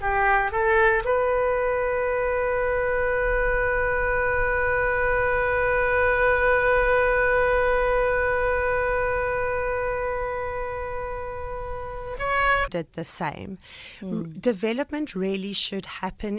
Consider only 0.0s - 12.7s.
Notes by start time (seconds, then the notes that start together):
0.00 G4
0.51 A4
1.04 B4
12.18 C#5